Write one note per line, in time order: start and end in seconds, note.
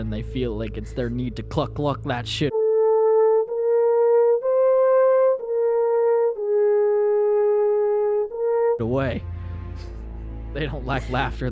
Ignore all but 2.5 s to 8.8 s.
2.50 3.47 A4
3.47 4.41 A#4
4.41 5.38 C5
5.39 6.35 A#4
6.35 8.29 G#4
8.30 8.79 A#4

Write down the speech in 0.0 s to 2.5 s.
and they feel like it's their need to cluck cluck that shit